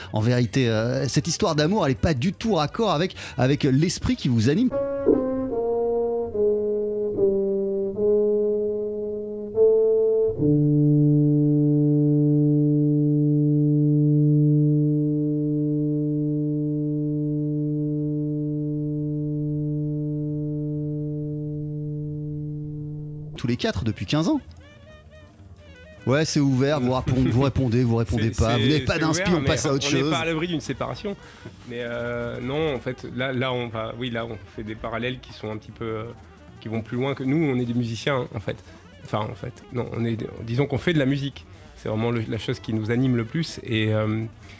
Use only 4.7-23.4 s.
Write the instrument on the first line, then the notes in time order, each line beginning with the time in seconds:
tuba
4.70 C#4
5.12 C4
5.51 A#3
6.32 G#3
7.15 G3
7.94 G#3
9.54 A3
10.38 D3